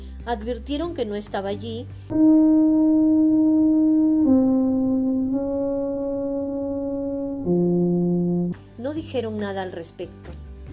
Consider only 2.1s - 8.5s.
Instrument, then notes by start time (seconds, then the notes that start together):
tuba
2.10 D#4
4.25 C4
5.31 C#4
7.44 F3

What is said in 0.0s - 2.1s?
advirtieron que no estaba allí,